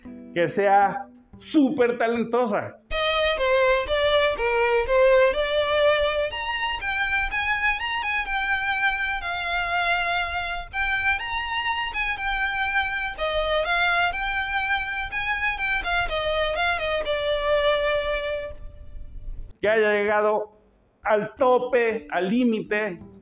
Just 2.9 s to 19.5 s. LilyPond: \new Staff \with { instrumentName = "violin" } { \time 4/4 \tempo 4 = 123 dis''4 c''4 d''4 ais'4 | c''4 d''2 ais''4 | g''4 gis''4 ais''8 gis''8 g''4~ | g''4 f''2. |
g''4 ais''4. gis''8 g''4~ | g''4 dis''4 f''4 g''4~ | g''4 gis''4 g''8 f''8 dis''4 | f''8 dis''8 d''2. | }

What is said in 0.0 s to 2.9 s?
que sea súper talentosa?